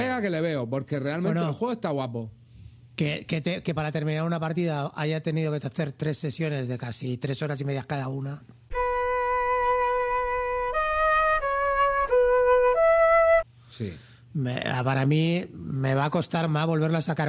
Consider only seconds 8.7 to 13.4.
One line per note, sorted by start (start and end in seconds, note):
8.73 10.72 B4
10.72 11.40 D#5
11.40 12.07 C#5
12.09 12.74 B4
12.74 13.42 E5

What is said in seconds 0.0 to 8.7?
pega que le veo, porque realmente Bueno. el juego está guapo. Que, que, te- que para terminar una partida haya tenido que hacer tres sesiones de casi tres horas y media cada una.